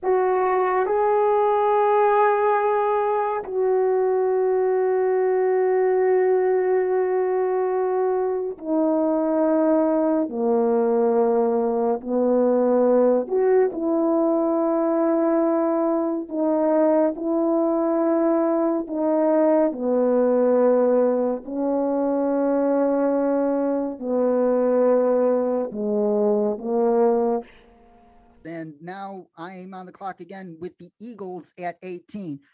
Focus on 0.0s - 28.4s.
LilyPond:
\new Staff \with { instrumentName = "horn" } { \time 4/4 \tempo 4 = 70 fis'4 gis'2. | fis'1~ | fis'2 dis'2 | ais2 b4. fis'8 |
e'2. dis'4 | e'2 dis'4 b4~ | b4 cis'2. | b2 gis4 ais4 | }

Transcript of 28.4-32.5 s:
And now I am on the clock again with the Eagles at 18.